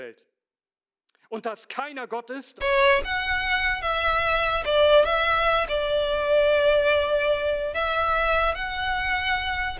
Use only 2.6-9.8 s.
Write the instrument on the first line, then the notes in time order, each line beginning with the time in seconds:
violin
2.61 C#5
3.04 F#5
3.81 E5
4.65 D5
5.05 E5
5.68 D5
7.74 E5
8.54 F#5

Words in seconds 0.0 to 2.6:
Welt und dass keiner Gott ist